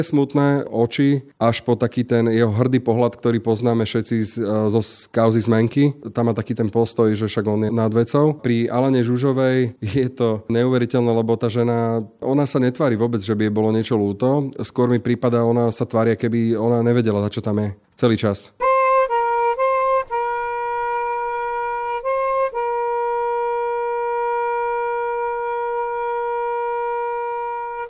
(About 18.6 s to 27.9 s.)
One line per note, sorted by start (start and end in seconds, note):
18.60 19.08 C5
19.08 19.56 A#4
19.56 20.05 C5
20.09 22.02 A#4
22.02 22.51 C5
22.52 27.88 A#4